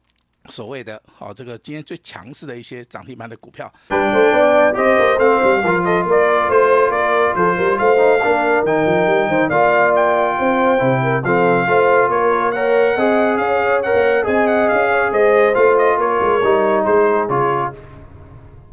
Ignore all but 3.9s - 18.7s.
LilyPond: <<
  \new Staff \with { instrumentName = "trumpet" } { \time 4/4 \tempo 4 = 139 g''2 dis''4 f''4~ | f''8 dis''8 d''4 c''4 d''4 | c''4 f''2 g''4~ | g''4 f''4 g''2~ |
g''4 f''2 cis''4 | fis''2 f''4 fis''4 | gis''8 fis''8 f''4 dis''4 f''8 dis''8 | cis''2 c''4 cis''4 | }
  \new Staff \with { instrumentName = "horn" } { \time 4/4 b'8 c''8 d''4 c''2 | ais'8 a'8 ais'4 c''4 ais'4 | a'8 ais'8 c''4 ais'2~ | ais'8 c''8 d''2 c''4~ |
c''8 ais'8 a'4 c''4 ais'4 | cis''4 dis''4 cis''2 | dis''4. cis''8 c''2 | ais'2 gis'2 | }
  \new Staff \with { instrumentName = "trombone" } { \time 4/4 d'2 g'4 c'4 | f'1~ | f'4. dis'8 d'4 dis'4~ | dis'4 f'2. |
e'4 c'4 f'2 | ais'4 gis'2 ais'4 | gis'2. f'4~ | f'4 dis'2 f'4 | }
  \new Staff \with { instrumentName = "tuba" } { \time 4/4 g8 a8 b4 c'8 ais8 a8 g8 | f4 ais4 a4 ais4 | f8 g8 a4 ais4 dis8 f8 | g8 dis8 ais2 c'4 |
c4 f4 a4 ais4~ | ais4 c'4 cis'4~ cis'16 ais8. | c'4 cis'4 gis4 a4 | ais8 gis8 g4 gis4 cis4 | }
>>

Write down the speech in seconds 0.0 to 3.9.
所谓的，好，这个今天最强势的一些涨停板的股票，